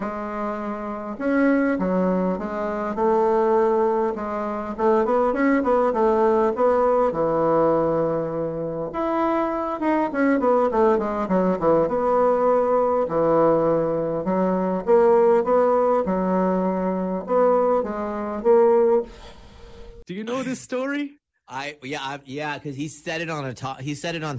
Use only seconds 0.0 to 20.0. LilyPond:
\new Staff \with { instrumentName = "bassoon" } { \time 4/4 \tempo 4 = 101 gis2 cis'4 fis4 | gis4 a2 gis4 | a8 b8 cis'8 b8 a4 b4 | e2. e'4~ |
e'8 dis'8 cis'8 b8 a8 gis8 fis8 e8 | b2 e2 | fis4 ais4 b4 fis4~ | fis4 b4 gis4 ais4 | }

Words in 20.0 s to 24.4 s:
Do you know this story? I yeah I, yeah because he said it on a talk he said it on